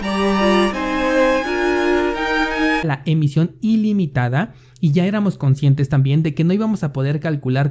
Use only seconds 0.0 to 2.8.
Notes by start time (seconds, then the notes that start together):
0.00 G3 G4 D5 A#5
0.39 F4
0.71 C4 D#4 C5 G#5
1.43 D4 F4 A#4
2.13 D#4 G5
2.50 G#5